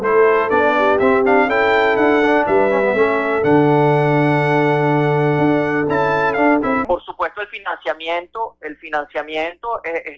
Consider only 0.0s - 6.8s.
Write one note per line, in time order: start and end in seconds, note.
0.00 0.49 A3
0.00 0.50 E4
0.00 0.73 A4
0.00 0.49 C5
0.49 0.99 B3
0.49 0.99 D4
0.49 0.98 D5
0.77 1.47 G4
0.99 1.46 C4
0.99 1.24 C4
0.99 1.23 E5
1.24 1.48 D4
1.24 1.49 F5
1.46 1.95 C#4
1.46 2.22 E4
1.46 2.45 A4
1.46 1.96 G5
1.96 2.45 D4
1.96 2.45 F#5
2.22 2.70 D4
2.46 2.94 G3
2.46 2.95 B4
2.46 3.43 E5
2.70 2.82 C#4
2.82 2.94 B3
2.94 3.42 A3
2.94 3.42 C#4
2.94 6.85 A4
3.42 5.37 D3
3.42 5.86 D4
3.42 5.87 F#5
5.37 5.86 D4
5.88 6.36 C#4
5.88 6.36 E4
5.88 6.33 A5
6.33 6.60 D4
6.33 6.61 D4
6.33 6.57 F5
6.62 6.85 C4
6.62 6.85 E4
6.62 6.85 E5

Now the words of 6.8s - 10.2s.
por supuesto, el financiamiento, el financiamiento es,